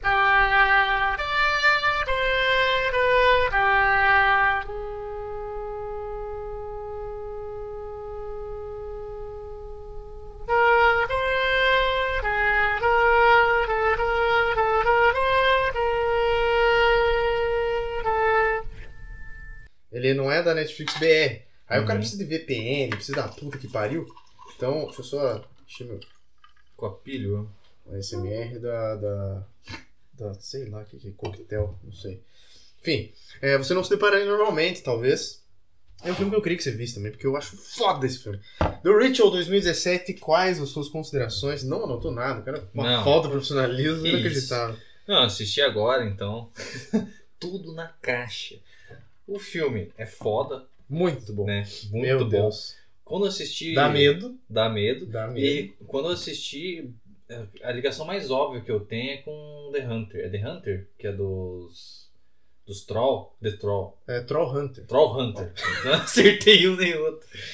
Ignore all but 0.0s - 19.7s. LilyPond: \new Staff \with { instrumentName = "oboe" } { \time 4/4 \tempo 4 = 103 g'2 d''4. c''8~ | c''4 b'4 g'2 | gis'1~ | gis'1~ |
gis'2 ais'4 c''4~ | c''4 gis'4 ais'4. a'8 | ais'4 a'8 ais'8 c''4 ais'4~ | ais'2. a'4 | }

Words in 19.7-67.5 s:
Ele não é da Netflix BR. Aí o cara Uhum. precisa de VPN, precisa da puta que pariu. Então, deixa eu só. Deixa eu Com a pilha. a SMR da. da, da sei lá o que, que é, coquetel, não sei. Enfim, é, você não se depararia normalmente, talvez. É um filme que eu queria que você visse também, porque eu acho foda esse filme. The Ritual 2017, quais as suas considerações? Não anotou nada, cara. Uma Não. falta de profissionalismo inacreditável. Não, assisti agora, então. Tudo na caixa. O filme é foda, Muito bom. né? Muito Meu bom. Deus. Quando eu assisti. Dá medo. Dá medo. Dá medo. E quando eu assisti, a ligação mais óbvia que eu tenho é com The Hunter. É The Hunter? Que é dos. Dos Troll? The Troll. É Troll Hunter. Troll Hunter. Não acertei um nem outro.